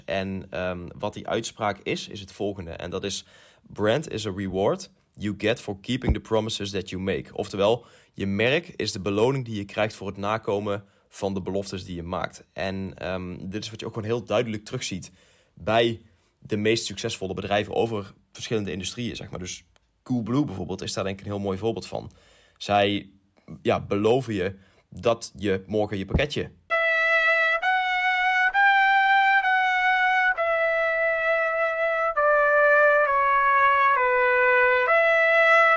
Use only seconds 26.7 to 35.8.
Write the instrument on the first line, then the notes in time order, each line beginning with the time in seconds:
trumpet
26.70 E5
27.61 F#5
28.53 G5
29.42 F#5
30.36 E5
32.15 D5
33.06 C#5
33.96 B4
34.87 E5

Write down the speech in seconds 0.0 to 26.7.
En um, wat die uitspraak is, is het volgende. En dat is: brand is a reward you get for keeping the promises that you make. Oftewel, je merk is de beloning die je krijgt voor het nakomen van de beloftes die je maakt. En ehm, dit is wat je ook gewoon heel duidelijk terugziet bij de meest succesvolle bedrijven over verschillende industrieën, zeg maar. Dus Coolblue bijvoorbeeld is daar denk ik een heel mooi voorbeeld van. Zij ja, beloven je dat je morgen je pakketje